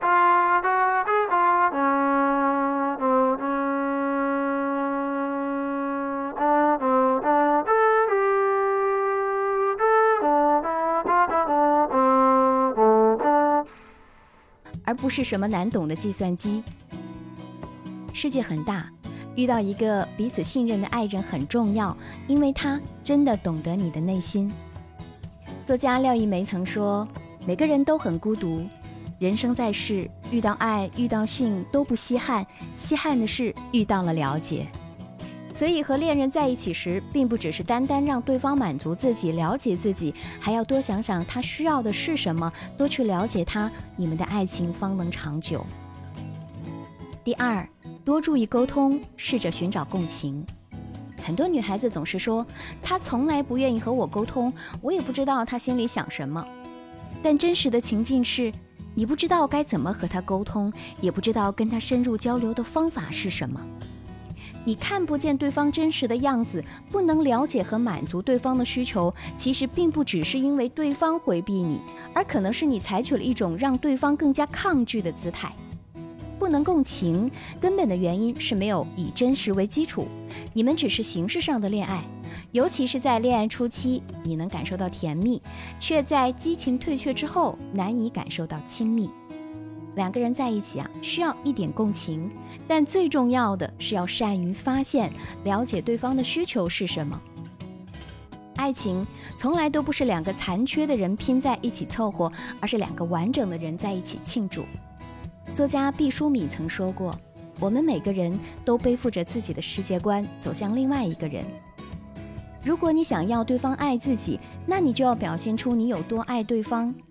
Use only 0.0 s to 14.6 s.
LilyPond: \new Staff \with { instrumentName = "trombone" } { \time 4/4 \tempo 4 = 141 f'4. fis'4 gis'8 f'4 | cis'2. c'4 | cis'1~ | cis'2. d'4 |
c'4 d'4 a'4 g'4~ | g'2. a'4 | d'4 e'4 f'8 e'8 d'4 | c'2 a4 d'4 | }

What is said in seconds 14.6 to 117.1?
而不是什么难懂的计算机。”世界很大，遇到一个彼此信任的爱人很重要，因为他真的懂得你的内心。作家廖一梅曾说：“每个人都很孤独，人生在世，遇到爱、遇到性都不稀罕，稀罕的是遇到了了解。”所以和恋人在一起时，并不只是单单让对方满足自己、了解自己，还要多想想他需要的是什么，多去了解他，你们的爱情方能长久。第二，多注意沟通，试着寻找共情。很多女孩子总是说，他从来不愿意和我沟通，我也不知道他心里想什么。但真实的情境是，你不知道该怎么和他沟通，也不知道跟他深入交流的方法是什么。你看不见对方真实的样子，不能了解和满足对方的需求，其实并不只是因为对方回避你，而可能是你采取了一种让对方更加抗拒的姿态。不能共情，根本的原因是没有以真实为基础。你们只是形式上的恋爱，尤其是在恋爱初期，你能感受到甜蜜，却在激情退却之后难以感受到亲密。两个人在一起啊，需要一点共情，但最重要的是要善于发现、了解对方的需求是什么。爱情从来都不是两个残缺的人拼在一起凑合，而是两个完整的人在一起庆祝。作家毕淑敏曾说过：“我们每个人都背负着自己的世界观，走向另外一个人。如果你想要对方爱自己，那你就要表现出你有多爱对方。”